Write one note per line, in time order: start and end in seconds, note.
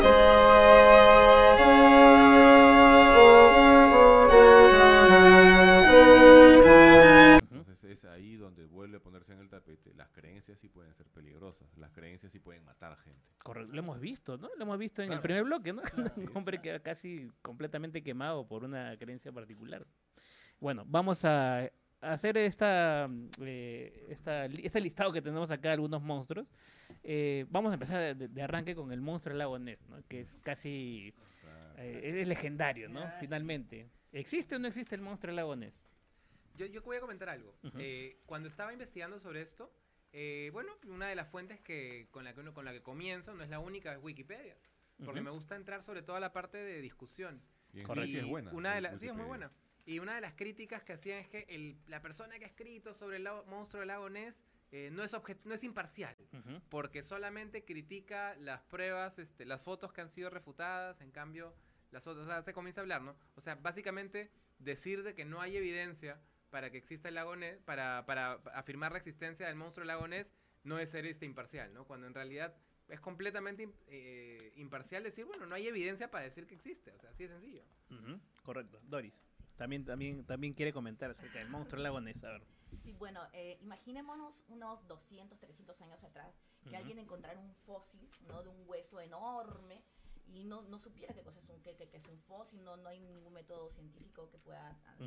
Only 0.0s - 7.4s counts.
0.00 1.58 G#3
0.00 4.30 G#4
0.00 1.57 C5
0.00 1.56 D#5
1.57 3.13 C#4
1.57 5.85 C#5
1.57 4.27 F5
3.13 3.50 A#3
3.50 3.89 C#4
3.90 4.29 B3
4.27 4.69 A#3
4.27 5.83 F#4
4.27 6.61 F#5
4.70 5.07 G#3
5.07 5.85 F#3
5.83 6.64 B3
5.83 6.61 D#4
5.83 7.40 B4
6.62 7.40 E3
6.62 7.00 E4
6.62 7.40 G#5
7.00 7.39 D#4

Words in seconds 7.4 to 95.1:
Entonces es ahí donde vuelve a ponerse en el tapete. Las creencias sí pueden ser peligrosas, las creencias sí pueden matar gente. Correcto, lo hemos visto, ¿no? Lo hemos visto en claro. el primer bloque, ¿no? Claro, Un hombre que casi completamente quemado por una creencia particular. Bueno, vamos a hacer esta, eh, esta, este listado que tenemos acá, algunos monstruos. Eh, vamos a empezar de, de, arranque con el monstruo del lago Ness, ¿no? que es casi eh, es legendario, ¿no? Finalmente. ¿Existe o no existe el monstruo del lago Ness? Yo, yo voy a comentar algo. Uh -huh. cuando estaba investigando sobre esto, bueno, una de las fuentes que con la que, uno, con la que comienzo, no es la única, es Wikipedia. Porque uh -huh. me gusta entrar sobre todo a la parte de discusión. Y en sí es buena. Una de las, sí, es muy buena. Y una de las críticas que hacían es que el, la persona que ha escrito sobre el lago, monstruo del lago Ness eh, no, es no es imparcial, uh -huh. porque solamente critica las pruebas, este, las fotos que han sido refutadas, en cambio, las otras, o sea, se comienza a hablar, ¿no? O sea, básicamente decir de que no hay evidencia para que exista el lago Ness, para, para afirmar la existencia del monstruo del lago Ness, no es ser este imparcial, ¿no? Cuando en realidad es completamente eh, imparcial decir, bueno, no hay evidencia para decir que existe, o sea, así de sencillo. Uh -huh. Correcto. Doris. También, también, también quiere comentar acerca del monstruo del lago Ness. A ver. Sí, bueno, eh, imaginémonos unos 200, 300 años atrás que Ujú. alguien encontrara un fósil, ¿no? De un hueso enorme y no, no supiera qué cosa es un, qué, qué- qué es un fósil, no, no hay ningún método científico que pueda ah, Ujú.